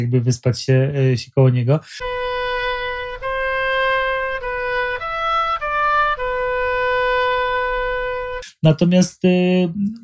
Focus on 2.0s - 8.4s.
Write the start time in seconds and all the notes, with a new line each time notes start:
2.00 B4
3.21 C5
4.41 B4
4.99 E5
5.60 D5
6.17 B4